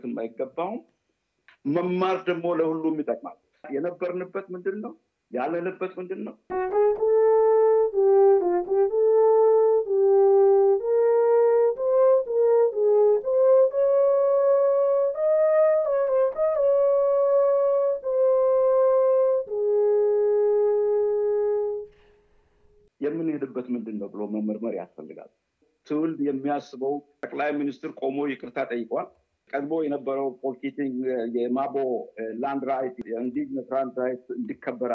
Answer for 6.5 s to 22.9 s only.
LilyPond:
\new Staff \with { instrumentName = "horn" } { \time 4/4 \tempo 4 = 125 fis'8 gis'8 a'2 g'4 | f'8 g'8 a'2 g'4~ | g'4 ais'2 c''4 | ais'4 gis'4 c''4 cis''4~ |
cis''2 dis''4. cis''8 | c''8 dis''8 cis''2. | c''2. gis'4~ | gis'1 | }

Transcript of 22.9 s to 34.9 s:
የምንሄድበት ምንድን ነው ብሎ መመርመር ያስፈልጋል። ትውልድ የሚያስበው ጠቅላይ ሚኒስትር ቆሞ ይቅርታ ጠይቋል። ቀድሞ የነበረው ፖል ኪቲንግ የማቦ land right የ Indigenous land right እንዲከበር